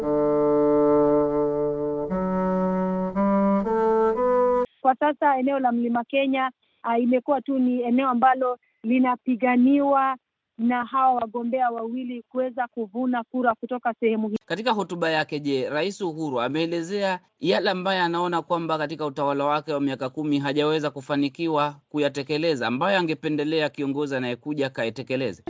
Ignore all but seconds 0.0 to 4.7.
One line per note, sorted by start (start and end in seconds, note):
0.00 2.07 D3
2.09 3.12 F#3
3.14 3.63 G3
3.63 4.14 A3
4.14 4.65 B3